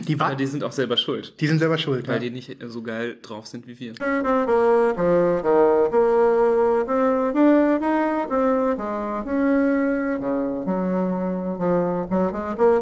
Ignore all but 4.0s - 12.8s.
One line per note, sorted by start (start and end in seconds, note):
4.00 4.23 C#4
4.23 4.46 C4
4.46 4.94 A#3
4.96 5.42 F3
5.42 5.90 D#3
5.90 6.86 A#3
6.86 7.33 C4
7.33 7.80 D4
7.80 8.28 D#4
8.29 8.77 C4
8.77 9.24 G#3
9.24 10.19 C#4
10.19 10.65 C#3
10.65 11.58 F#3
11.58 12.06 F3
12.10 12.32 F#3
12.32 12.55 G#3
12.57 12.81 A#3